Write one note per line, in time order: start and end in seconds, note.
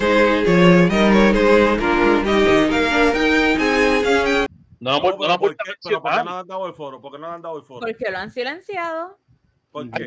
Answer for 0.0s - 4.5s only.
0.00 0.43 G#3
0.00 0.45 D#4
0.00 0.90 G#4
0.00 0.44 C5
0.45 0.89 F3
0.45 0.89 F4
0.45 0.89 C#5
0.89 1.34 G3
0.89 1.80 D#4
0.89 1.33 A#4
0.89 1.12 D#5
1.12 1.33 C#5
1.33 1.78 G#3
1.33 1.77 G#4
1.33 1.78 C5
1.79 2.01 A#3
1.79 2.25 D4
1.79 2.23 F4
1.79 2.24 A#4
2.03 2.22 G#3
2.22 2.44 G3
2.22 2.90 D#4
2.22 2.67 G4
2.22 2.70 D#5
2.49 2.71 D#3
2.67 3.13 A#3
2.67 3.57 A#4
2.67 3.13 F5
2.90 3.12 D4
3.13 3.57 D#4
3.13 4.02 D#4
3.13 3.58 G5
3.58 4.03 C4
3.58 4.46 G#4
3.58 4.03 G#5
4.02 4.46 C#4
4.02 4.25 F5
4.25 4.46 G5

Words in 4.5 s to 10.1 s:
No han No, no han ¿por vuelto a qué, pero ¿por qué mencionar. no le han dado el foro? ¿Por qué no le han dado el foro? Porque lo han silenciado. ¿Por Ahí qué?